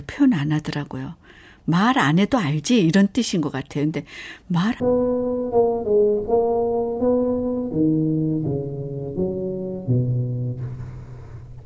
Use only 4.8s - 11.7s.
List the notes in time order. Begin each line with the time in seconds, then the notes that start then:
4.80 B3
5.52 A#3
5.84 G#3
6.27 A#3
7.00 B3
7.71 D#3
8.45 C#3
9.15 F#3
9.87 B2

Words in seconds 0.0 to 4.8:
표현 안 하더라고요. 말안 해도 알지 이런 뜻인 것 같아요. 근데 말